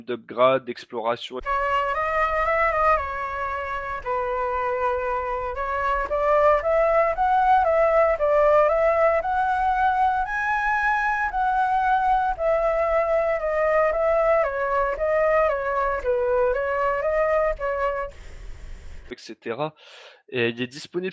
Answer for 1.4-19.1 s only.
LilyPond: \new Staff \with { instrumentName = "flute" } { \time 4/4 \tempo 4 = 115 cis''4 dis''4 e''8 dis''8 cis''4~ | cis''4 b'2. | cis''4 d''4 e''4 fis''4 | e''4 d''4 e''4 fis''4~ |
fis''4 gis''2 fis''4~ | fis''4 e''2 dis''4 | e''4 cis''4 dis''4 cis''4 | b'4 cis''4 dis''4 cis''4 | }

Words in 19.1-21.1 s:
etc. Et il est disponible